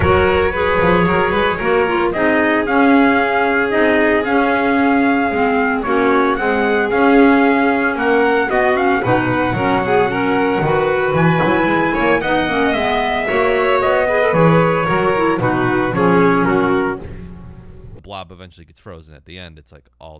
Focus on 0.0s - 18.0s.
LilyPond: <<
  \new Staff \with { instrumentName = "trumpet" } { \time 4/4 \tempo 4 = 113 cis''1 | dis''4 f''2 dis''4 | f''2. cis''4 | fis''4 f''2 fis''4 |
dis''8 f''8 fis''2.~ | fis''4 gis''2 fis''4 | e''2 dis''4 cis''4~ | cis''4 b'4 cis''4 ais'4 | }
  \new Staff \with { instrumentName = "violin" } { \time 4/4 ais'4 b'4 ais'8 b'8 ais'4 | gis'1~ | gis'2. fis'4 | gis'2. ais'4 |
fis'4 b'4 ais'8 gis'8 ais'4 | b'2~ b'8 cis''8 dis''4~ | dis''4 cis''4. b'4. | ais'4 fis'4 gis'4 fis'4 | }
  \new Staff \with { instrumentName = "clarinet" } { \time 4/4 fis'4 gis'2 fis'8 f'8 | dis'4 cis'2 dis'4 | cis'2 c'4 cis'4 | gis4 cis'2. |
b8 cis'8 dis'4 cis'8 b8 cis'4 | fis'4. e'4. dis'8 cis'8 | b4 fis'4. gis'16 a'16 gis'4 | fis'8 e'8 dis'4 cis'2 | }
  \new Staff \with { instrumentName = "double bass" } { \time 4/4 fis4. f8 fis8 gis8 ais4 | c'4 cis'2 c'4 | cis'2 gis4 ais4 | c'4 cis'2 ais4 |
b4 b,4 fis2 | dis4 e8 fis8 gis8 ais8 b8 ais8 | gis4 ais4 b4 e4 | fis4 b,4 f4 fis4 | }
>>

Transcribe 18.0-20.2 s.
blob eventually gets frozen at the end it's like all